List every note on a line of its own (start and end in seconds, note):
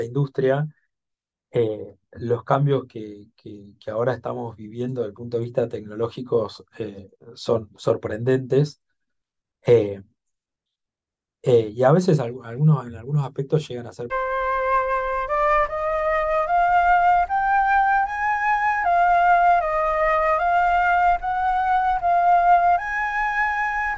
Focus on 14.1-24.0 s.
14.10 15.27 C5
15.27 15.67 D5
15.68 16.46 D#5
16.46 17.25 F5
17.28 18.05 G5
18.05 18.84 G#5
18.84 19.60 F5
19.60 20.38 D#5
20.38 21.17 F5
21.21 21.99 F#5
22.01 22.77 F5
22.77 23.95 G#5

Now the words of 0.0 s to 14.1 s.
industria. eh, los cambios que, que- que ahora estamos viviendo desde el punto de vista tecnológico son sorprendentes eh, eh, y a veces algu- algunos, en algunos aspectos llegan a ser